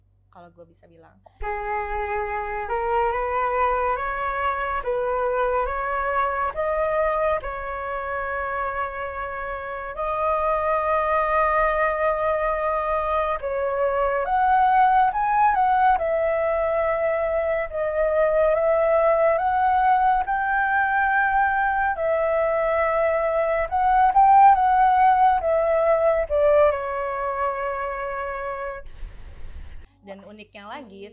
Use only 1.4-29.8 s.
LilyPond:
\new Staff \with { instrumentName = "flute" } { \time 4/4 \tempo 4 = 70 gis'4. ais'8 b'4 cis''4 | b'4 cis''4 dis''4 cis''4~ | cis''2 dis''2~ | dis''2 cis''4 fis''4 |
gis''8 fis''8 e''2 dis''4 | e''4 fis''4 g''2 | e''2 fis''8 g''8 fis''4 | e''4 d''8 cis''2~ cis''8 | }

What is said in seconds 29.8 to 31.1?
Dan Oh, I uniknya lagi see.